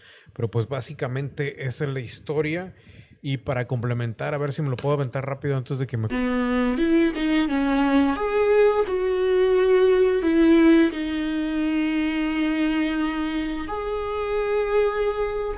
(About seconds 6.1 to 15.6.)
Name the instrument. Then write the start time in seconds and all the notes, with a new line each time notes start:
viola
6.10 B3
6.78 E4
7.15 D#4
7.48 C#4
8.16 G#4
8.87 F#4
10.22 E4
10.91 D#4
13.67 G#4